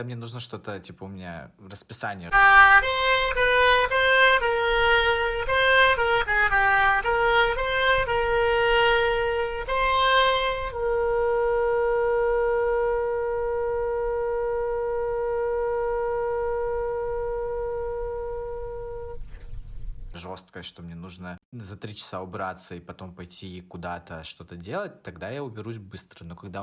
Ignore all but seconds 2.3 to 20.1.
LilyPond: \new Staff \with { instrumentName = "oboe" } { \time 4/4 \tempo 4 = 114 g'4 c''4 b'4 c''4 | ais'2 c''4 ais'8 gis'8 | g'4 ais'4 c''4 ais'4~ | ais'2 c''2 |
ais'1~ | ais'1~ | ais'1~ | ais'1 | }